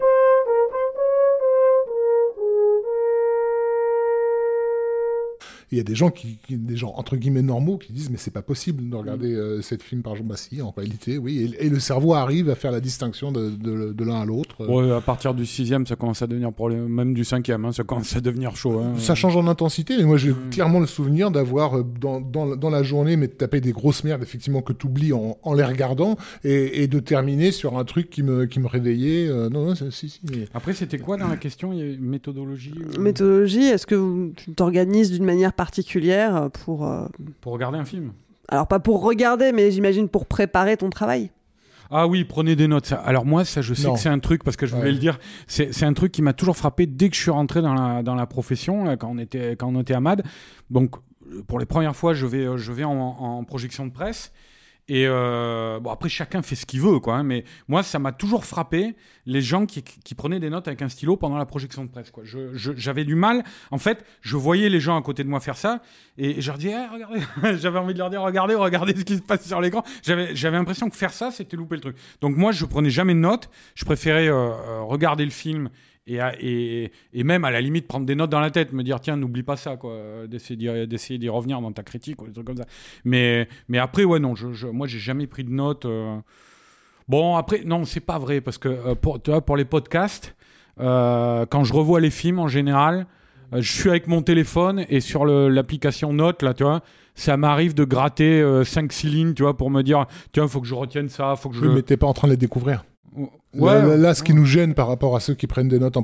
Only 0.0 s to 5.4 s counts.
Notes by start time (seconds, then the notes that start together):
0.00 C5
0.46 A#4
0.71 C5
0.95 C#5
1.39 C5
1.86 A#4
2.36 G#4
2.83 A#4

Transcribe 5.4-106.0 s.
Il y a des gens qui, des gens, entre guillemets, normaux, qui disent, mais c'est pas possible de regarder 7 mm. euh, films par jour. Bah si, en réalité, oui. Et, le cerveau arrive à faire la distinction de, de, de l'un à l'autre. Ouais, à partir du sixième, ça commence à devenir, pour même du cinquième, hein, ça commence à devenir chaud. Hein. Ça change en intensité, mais moi, j'ai mm. clairement le souvenir d'avoir, euh, dans, dans dans, la journée, mais de taper des grosses merdes, effectivement, que tu oublies en, les regardant, et, de terminer sur un truc qui me, qui me réveillait. Euh, non, non, si, si, Après, c'était quoi dans la question? Il y a une méthodologie Méthodologie, est-ce que tu t'organises d'une manière particulière pour... Euh, pour regarder un film? Alors, pas pour regarder, mais j'imagine pour préparer ton travail? Ah oui, prenez des notes. Alors moi, ça, je sais que c'est un truc parce que je voulais le dire. C'est un truc qui m'a toujours frappé dès que je suis rentré dans la, dans la profession, quand on était quand on était à MAD. Donc pour les premières fois, je vais, je vais en, projection de presse. Et euh, bon, après, chacun fait ce qu'il veut, quoi. Hein, mais moi, ça m'a toujours frappé les gens qui, qui, prenaient des notes avec un stylo pendant la projection de presse, quoi. J'avais du mal. En fait, je voyais les gens à côté de moi faire ça, et je leur disais, eh, regardez. j'avais envie de leur dire, regardez, regardez ce qui se passe sur l'écran. J'avais, l'impression que faire ça, c'était louper le truc. Donc moi, je prenais jamais de notes. Je préférais euh, euh, regarder le film et, et, et, même à la limite prendre des notes dans la tête, me dire tiens n'oublie pas ça quoi, d'essayer d'y revenir dans ta critique ou des trucs comme ça. Mais mais après ouais non, je, je moi j'ai jamais pris de notes. Euh. Bon après non c'est pas vrai parce que euh, pour tu vois, pour les podcasts euh, quand je revois les films en général je suis avec mon téléphone et sur l'application Notes là tu vois ça m'arrive de gratter 5-6 lignes tu vois pour me dire tiens faut que je retienne ça faut que je oui, mais pas en train de les découvrir Ouais, là, ce qui nous gêne par rapport à ceux qui prennent des notes en